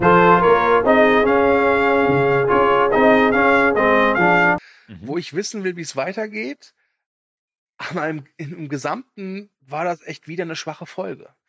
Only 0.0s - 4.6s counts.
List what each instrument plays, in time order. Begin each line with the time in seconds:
0.00 tuba F3, trombone F4, horn A4, trumpet C5
0.40 tuba A#3, horn A#4, trumpet C#5
0.83 tuba C4, trombone D#4, horn G#4, trumpet D#5
1.23 trombone C#4, tuba C#4, trumpet F5
2.08 tuba C#3
2.47 tuba C#4, trombone F4, trumpet C#5
2.91 tuba C4, trombone D#4, trumpet D#5
3.31 trombone C#4, tuba C#4, trumpet F5
3.75 tuba G#3, trombone C4, trumpet D#5
4.14 tuba F3, trombone D4, trumpet F5